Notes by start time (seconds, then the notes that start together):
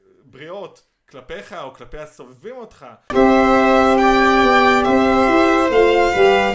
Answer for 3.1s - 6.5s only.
3.10 C4 G4 C5 E5
3.97 D5 G5
4.43 B3
4.84 C4 C5 E5
5.27 E4
5.70 A3 F4 F5
6.12 G3 G4 B4